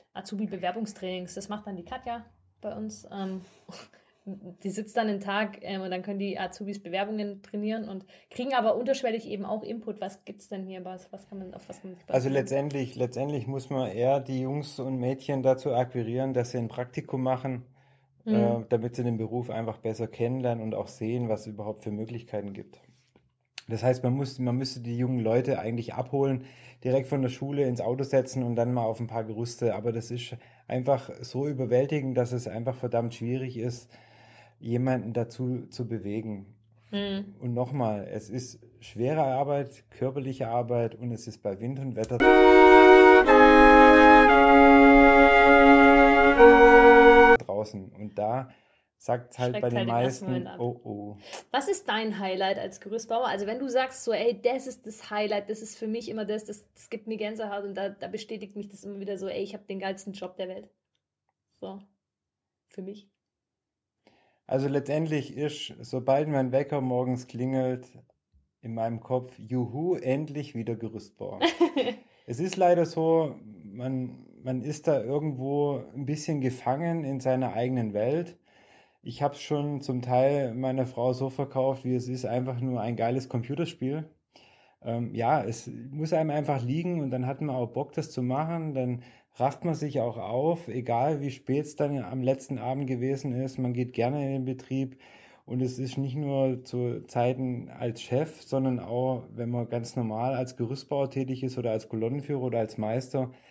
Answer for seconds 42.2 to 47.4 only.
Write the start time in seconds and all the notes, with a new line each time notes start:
42.20 D#4 F#4 A#4 F#5
43.23 C4 D#4 G#4 G#5
44.26 C#4 F5
46.34 A#3 A#4 F#5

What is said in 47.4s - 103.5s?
draußen. Und da sagt halt bei den halt meisten, oh oh. Was ist dein Highlight als Gerüstbauer? Also wenn du sagst so, ey, das ist das Highlight, das ist für mich immer das, das, das gibt mir Gänsehaut und da, da bestätigt mich das immer wieder so, ey, ich habe den geilsten Job der Welt. So, für mich. Also letztendlich ist, sobald mein Wecker morgens klingelt, in meinem Kopf, juhu, endlich wieder Gerüstbauer. es ist leider so, man, man ist da irgendwo ein bisschen gefangen in seiner eigenen Welt. Ich habe es schon zum Teil meiner Frau so verkauft, wie es ist einfach nur ein geiles Computerspiel. Ähm, ja, es muss einem einfach liegen und dann hat man auch Bock, das zu machen. Dann rafft man sich auch auf, egal wie spät es dann am letzten Abend gewesen ist. Man geht gerne in den Betrieb. Und es ist nicht nur zu Zeiten als Chef, sondern auch, wenn man ganz normal als Gerüstbauer tätig ist oder als Kolonnenführer oder als Meister.